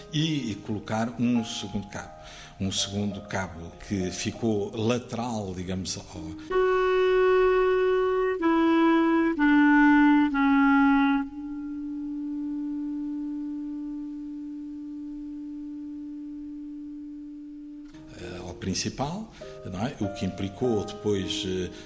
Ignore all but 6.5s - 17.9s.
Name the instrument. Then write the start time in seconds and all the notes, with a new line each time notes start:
clarinet
6.50 F#4
8.39 E4
9.36 D4
10.31 C#4
11.23 D4